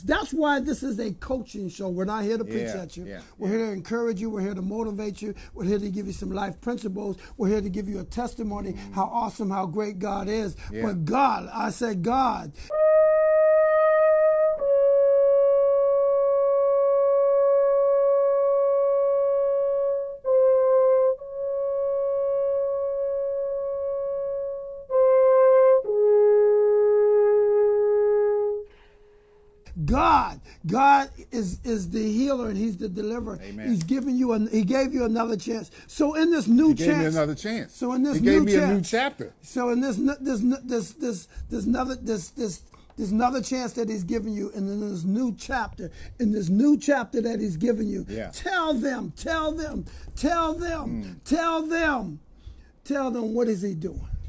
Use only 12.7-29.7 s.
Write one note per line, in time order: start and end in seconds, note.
12.70 14.57 D#5
14.58 20.20 C#5
20.24 21.18 C5
21.18 24.89 C#5
24.89 25.82 C5
25.84 28.65 G#4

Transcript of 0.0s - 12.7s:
That's why this is a coaching show. We're not here to preach Yeah, at you. yeah, We're here to encourage you. We're here to motivate you. We're here to give you some life principles. We're here to give you a testimony mm-hmm. how awesome, how great God is. Yeah. But God, I said God,